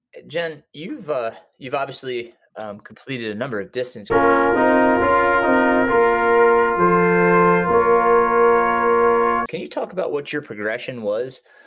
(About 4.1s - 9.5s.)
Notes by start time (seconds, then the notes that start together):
4.10 A#3 C#4 F4 A#4
4.55 C4 D#4
5.00 C#4 F4
5.42 C4 D#4
5.87 A#3 F4 A#4
6.77 F3 A4 C5
7.65 A#3 A#4 C#5